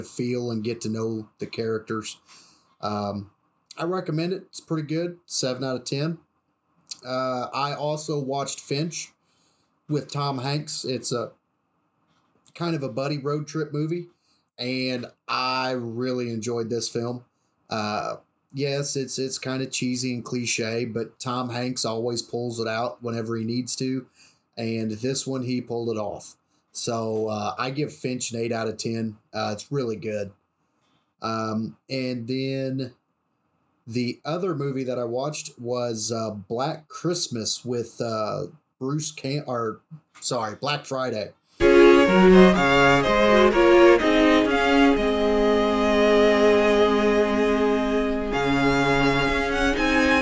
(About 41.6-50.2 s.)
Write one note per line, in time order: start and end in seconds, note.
41.60 42.07 C#4
41.60 42.06 F4
41.60 42.06 G#4
41.60 42.32 C#5
42.06 42.55 F#3
42.06 42.53 F#4
42.06 42.30 A#4
42.30 42.54 C5
42.30 42.55 D#5
42.53 43.05 C#3
42.53 43.25 G#4
42.53 43.03 C#5
42.53 43.02 F5
43.02 43.52 G#3
43.02 43.50 C5
43.02 43.50 D#5
43.28 43.52 F#4
43.50 44.00 A#3
43.50 43.99 F4
43.50 43.98 A#4
43.50 43.98 C#5
43.98 44.45 C4
43.98 44.47 D#4
43.98 50.21 G#4
43.98 44.46 D#5
44.45 44.93 C#4
44.45 44.98 C#4
44.45 44.96 F5
44.95 48.31 G#3
44.95 48.31 C4
44.95 48.32 D#5
48.31 49.27 C#3
48.31 49.73 C#4
48.31 49.51 F5
49.27 49.75 C#4
49.51 49.75 F#5
49.73 50.21 C4
49.73 50.21 D#4
49.73 50.21 G#5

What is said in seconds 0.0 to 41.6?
feel and get to know the characters. Um, I recommend it. It's pretty good. Seven out of ten. Uh, I also watched Finch with Tom Hanks. It's a kind of a buddy road trip movie, and I really enjoyed this film. Uh, yes, it's it's kind of cheesy and cliche, but Tom Hanks always pulls it out whenever he needs to, and this one he pulled it off. So uh, I give Finch an eight out of ten. Uh, it's really good. Um, and then the other movie that I watched was uh, Black Christmas with uh, Bruce Cam or sorry Black Friday